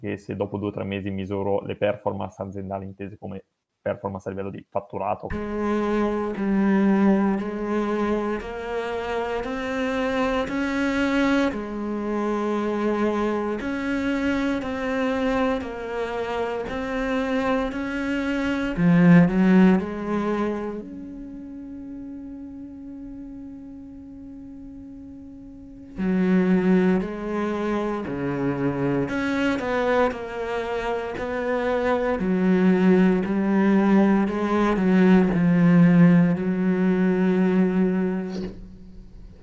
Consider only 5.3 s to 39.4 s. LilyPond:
\new Staff \with { instrumentName = "cello" } { \time 4/4 \tempo 4 = 58 gis4 g4 gis4 ais4 | c'4 cis'4 gis2 | cis'4 c'4 ais4 c'4 | cis'4 f8 fis8 gis4 cis'4~ |
cis'1 | fis4 gis4 cis4 cis'8 b8 | ais4 b4 fis4 g4 | gis8 fis8 f4 fis2 | }